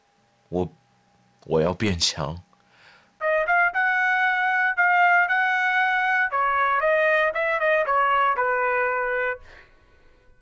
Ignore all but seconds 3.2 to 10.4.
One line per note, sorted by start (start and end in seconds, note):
3.20 3.46 D#5
3.47 3.73 F5
3.73 4.76 F#5
4.76 5.28 F5
5.28 6.31 F#5
6.31 6.80 C#5
6.80 7.32 D#5
7.34 7.59 E5
7.59 7.85 D#5
7.85 8.36 C#5
8.36 9.40 B4